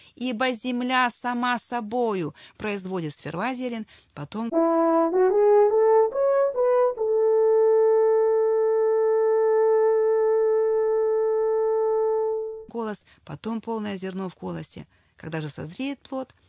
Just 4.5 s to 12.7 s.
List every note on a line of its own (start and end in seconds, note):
4.52 5.12 E4
5.12 5.30 F#4
5.30 5.70 G#4
5.70 6.10 A4
6.12 6.52 C#5
6.54 6.95 B4
6.97 12.68 A4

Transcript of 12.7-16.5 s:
голос, потом полное зерно в колосе. Когда же созреет плод,